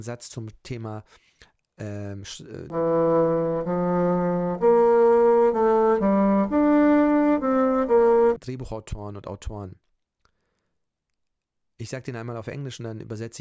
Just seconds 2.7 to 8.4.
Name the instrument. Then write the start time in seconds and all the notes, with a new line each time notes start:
bassoon
2.70 E3
3.64 F3
4.60 A#3
5.53 A3
5.99 G3
6.50 D4
7.40 C4
7.87 A#3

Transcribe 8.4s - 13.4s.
Drehbuchautoren und Autoren. Ich sage den einmal auf Englisch und dann übersetze